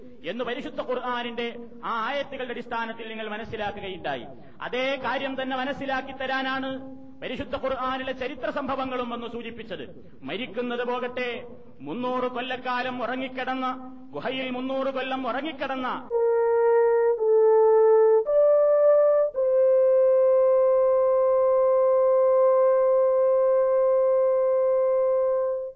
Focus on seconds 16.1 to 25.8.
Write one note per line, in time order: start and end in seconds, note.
16.10 17.17 A#4
17.17 18.24 A4
18.25 19.32 D5
19.34 25.75 C5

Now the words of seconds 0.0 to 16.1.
എന്ന് പരിശുദ്ധ ഖുർആാനിന്റെ ആ ആയത്തുകളുടെ അടിസ്ഥാനത്തിൽ നിങ്ങൾ മനസ്സിലാക്കുകയുണ്ടായി. അതേ കാര്യം തന്നെ മനസ്സിലാക്കി തരാനാണ് പരിശുദ്ധ ഖുർആാനിലെ ചരിത്ര സംഭവങ്ങളും വന്ന് സൂചിപ്പിച്ചത്. മരിക്കുന്നത് പോകട്ടെ മുന്നൂറ് കൊല്ലക്കാലം ഉറങ്ങിക്കിടന്ന ഗുഹയിൽ മുന്നൂറ് കൊല്ലം ഉറങ്ങിക്കിടന്ന